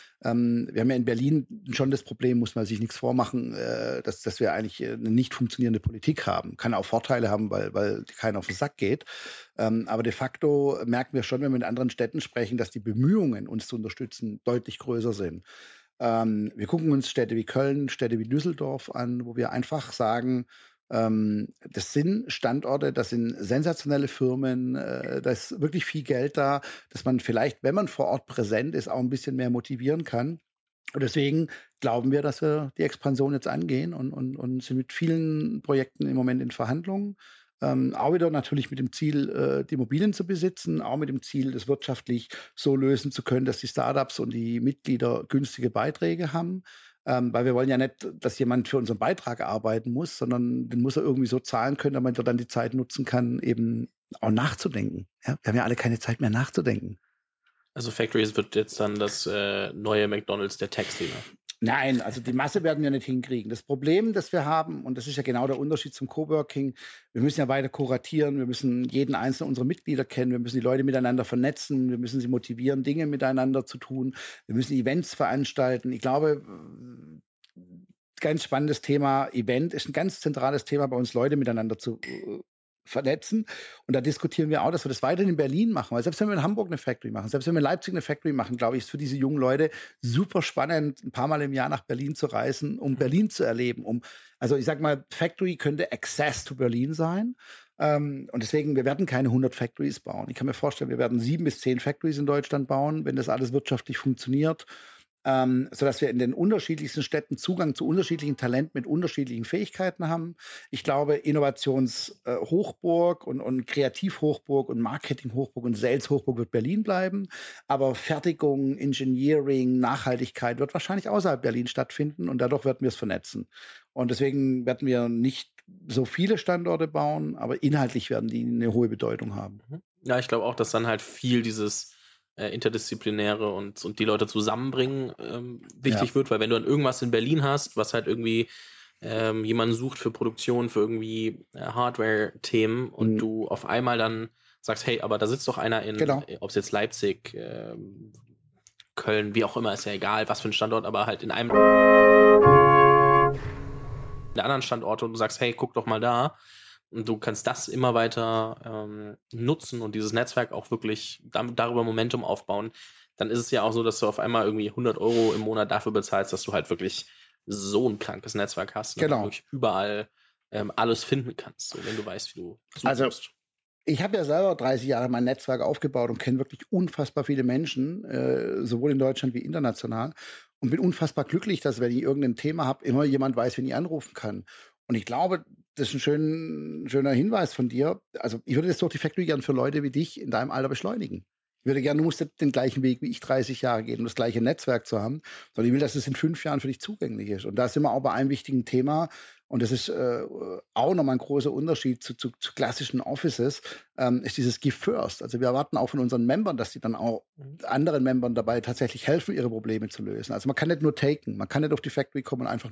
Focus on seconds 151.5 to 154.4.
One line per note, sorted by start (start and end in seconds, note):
151.50 152.41 G#3
151.50 152.42 C4
151.50 153.35 G#4
151.50 152.41 D#5
152.41 153.36 C#3
152.41 153.33 F4
152.41 153.31 C#5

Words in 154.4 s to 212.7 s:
der anderen Standorte und du sagst, hey, guck doch mal da. Und du kannst das immer weiter ähm, nutzen und dieses Netzwerk auch wirklich darüber Momentum aufbauen. Dann ist es ja auch so, dass du auf einmal irgendwie 100 Euro im Monat dafür bezahlst, dass du halt wirklich so ein krankes Netzwerk hast. Ne? Genau. wirklich überall ähm, alles finden kannst, so, wenn du weißt, wie du suchst. Also ich habe ja selber 30 Jahre mein Netzwerk aufgebaut und kenne wirklich unfassbar viele Menschen, äh, sowohl in Deutschland wie international. Und bin unfassbar glücklich, dass wenn ich irgendein Thema habe, immer jemand weiß, wen ich anrufen kann. Und ich glaube, das ist ein schön, schöner Hinweis von dir. Also ich würde das durch die Factory gern für Leute wie dich in deinem Alter beschleunigen. Ich würde gerne, du musst den gleichen Weg wie ich 30 Jahre gehen, um das gleiche Netzwerk zu haben, sondern ich will, dass es in fünf Jahren für dich zugänglich ist. Und da sind wir auch bei einem wichtigen Thema. Und das ist äh, auch nochmal ein großer Unterschied zu, zu, zu klassischen Offices, ähm, ist dieses Give First. Also wir erwarten auch von unseren Membern, dass die dann auch mhm. anderen Membern dabei tatsächlich helfen, ihre Probleme zu lösen. Also man kann nicht nur taken, man kann nicht auf die Factory kommen und einfach